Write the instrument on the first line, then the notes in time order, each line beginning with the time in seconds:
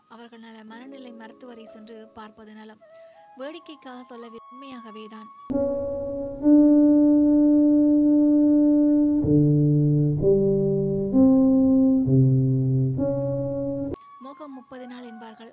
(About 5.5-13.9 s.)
tuba
5.50 C#4
6.42 D4
9.23 D3
10.21 G3
11.12 C4
12.05 C3
12.97 C#4